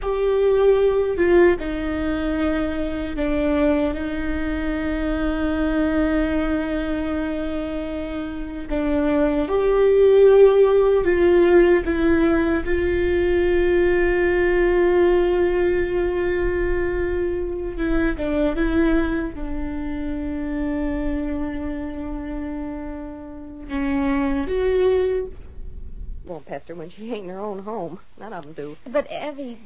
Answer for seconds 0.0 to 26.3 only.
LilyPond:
\new Staff \with { instrumentName = "viola" } { \time 4/4 \tempo 4 = 76 g'4. f'8 dis'2 | d'4 dis'2.~ | dis'2. d'4 | g'2 f'4 e'4 |
f'1~ | f'2~ f'8 e'8 d'8 e'8~ | e'8 d'2.~ d'8~ | d'2 cis'4 fis'4 | }